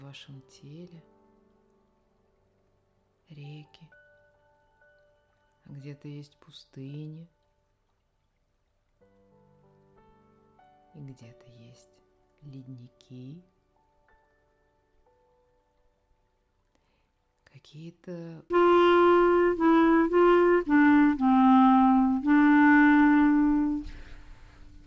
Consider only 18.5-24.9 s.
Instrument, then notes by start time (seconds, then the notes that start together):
clarinet
18.50 F4
19.56 E4
20.09 F4
20.66 D4
21.16 C4
22.22 D4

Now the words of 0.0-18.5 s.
вашем теле реки, а где-то есть пустыни, и где-то есть ледники, какие-то